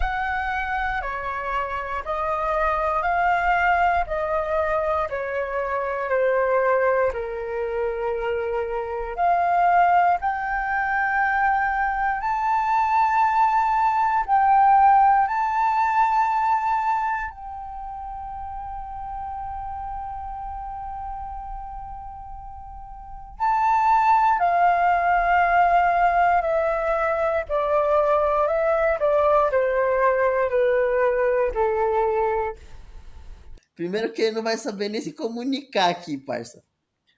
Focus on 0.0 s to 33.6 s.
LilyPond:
\new Staff \with { instrumentName = "flute" } { \time 4/4 \tempo 4 = 59 fis''4 cis''4 dis''4 f''4 | dis''4 cis''4 c''4 ais'4~ | ais'4 f''4 g''2 | a''2 g''4 a''4~ |
a''4 g''2.~ | g''2. a''4 | f''2 e''4 d''4 | e''8 d''8 c''4 b'4 a'4 | }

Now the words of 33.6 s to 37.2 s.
Primeiro que ele não vai saber nem se comunicar aqui, parça.